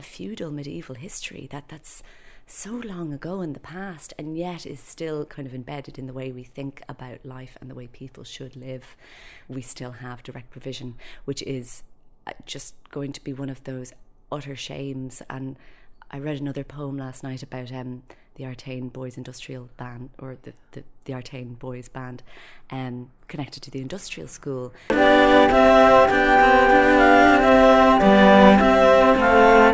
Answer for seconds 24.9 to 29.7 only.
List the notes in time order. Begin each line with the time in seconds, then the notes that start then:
24.90 B3 D4 G4
24.97 D5
25.50 C4 E5
26.08 B3 D4 G5
26.40 C4
26.70 D4
26.97 F5
27.28 C4
27.41 C4 E5
27.98 G3 B3 D5
28.56 C4 E5
29.16 A3 A4 F5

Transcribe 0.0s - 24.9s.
a feudal medieval history that that's so long ago in the past and yet is still kind of embedded in the way we think about life and the way people should live. We still have direct provision, which is uh, just going to be one of those utter shames. And I read another poem last night about um, the Artane Boys Industrial Band, or the, the, the Artane Boys Band, um, connected to the industrial school.